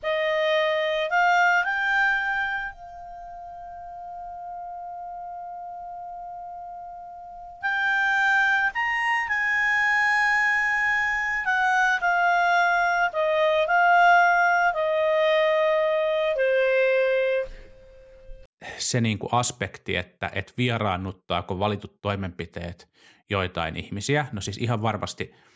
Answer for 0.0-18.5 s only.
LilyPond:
\new Staff \with { instrumentName = "clarinet" } { \time 4/4 \tempo 4 = 110 dis''2 f''4 g''4~ | g''4 f''2.~ | f''1~ | f''2 g''2 |
ais''4 gis''2.~ | gis''4 fis''4 f''2 | dis''4 f''2 dis''4~ | dis''2 c''2 | }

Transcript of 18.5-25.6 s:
se niin kuin aspekti, että et vieraannuttaako valitut toimenpiteet joitain ihmisiä. No siis ihan varmasti,